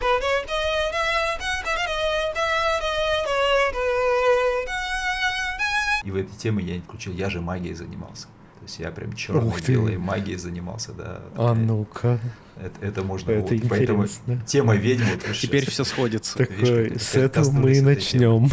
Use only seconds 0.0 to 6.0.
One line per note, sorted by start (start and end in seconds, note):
0.01 0.21 B4
0.21 0.44 C#5
0.48 0.92 D#5
0.92 1.38 E5
1.40 1.63 F#5
1.65 1.76 E5
1.76 1.86 F5
1.86 2.33 D#5
2.35 2.80 E5
2.80 3.25 D#5
3.25 3.72 C#5
3.73 4.66 B4
4.66 5.58 F#5
5.58 6.02 G#5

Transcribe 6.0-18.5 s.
и в этой теме я не включил, я же магией занимался. То есть я прям черной белой магией занимался, да. А ну-ка. Это, это можно. Это вот, поэтому тема ведьмы. Теперь все сходится. Такой, с этого мы и начнем.